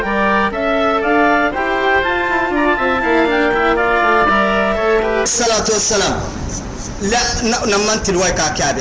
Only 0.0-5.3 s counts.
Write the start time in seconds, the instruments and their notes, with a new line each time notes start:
0.00 bassoon G3, cello A#4, oboe D5, clarinet G5
0.50 bassoon C#4, cello A4, oboe E5, clarinet E5
1.01 bassoon D4, oboe D5, clarinet F5
1.51 bassoon E4, cello G4, oboe C5, clarinet G5
2.02 cello F4, bassoon F4, clarinet A5
2.28 bassoon E4
2.50 bassoon D4, oboe D5, clarinet A#5
2.66 clarinet A5
2.76 bassoon C4, oboe E5
3.00 bassoon A#3, cello E4, oboe F5
3.25 cello D4, clarinet G5
3.53 cello E4, oboe E5
3.76 cello F4, oboe D5, clarinet F5
4.01 bassoon A3
4.28 bassoon G3, cello A#4, clarinet E5
4.75 bassoon A3, cello A4, oboe C#5
5.02 cello G4, oboe B4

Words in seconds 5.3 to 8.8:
الصلاة والسلام. لا نمنت الويكا كيابي